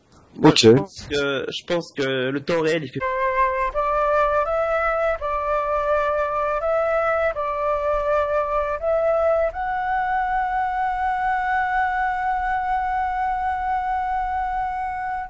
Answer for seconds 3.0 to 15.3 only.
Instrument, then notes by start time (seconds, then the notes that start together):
flute
3.00 C5
3.73 D5
4.45 E5
5.19 D5
6.60 E5
7.34 D5
8.79 E5
9.52 F#5